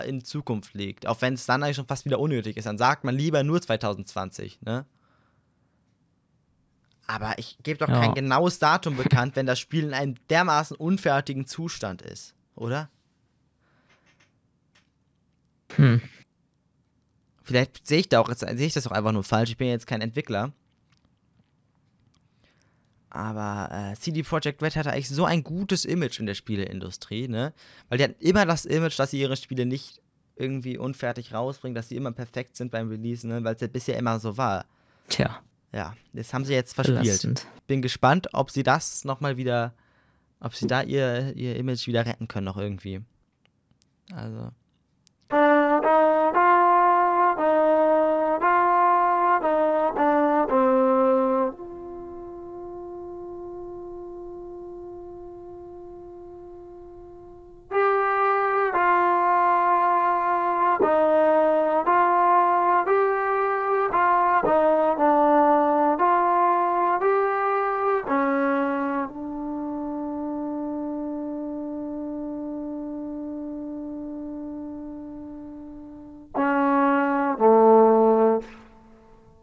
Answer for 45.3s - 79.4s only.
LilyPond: \new Staff \with { instrumentName = "trombone" } { \time 4/4 \tempo 4 = 58 d'8 dis'8 f'4 dis'4 f'4 | dis'8 d'8 c'4 f'2~ | f'1 | g'4 f'2 dis'4 |
f'4 g'4 f'8 dis'8 d'4 | f'4 g'4 cis'4 d'4~ | d'1~ | d'2 cis'4 a4 | }